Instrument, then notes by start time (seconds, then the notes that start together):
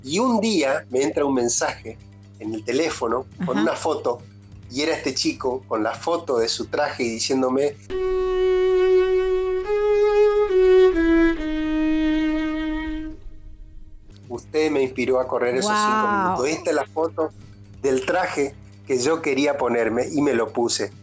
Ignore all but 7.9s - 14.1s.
viola
7.90 F#4
9.64 G#4
10.49 F#4
10.93 E4
11.37 D#4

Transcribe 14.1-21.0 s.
usted me inspiró a correr esos cinco minutos. Esta es la foto del traje que yo quería ponerme y me lo puse.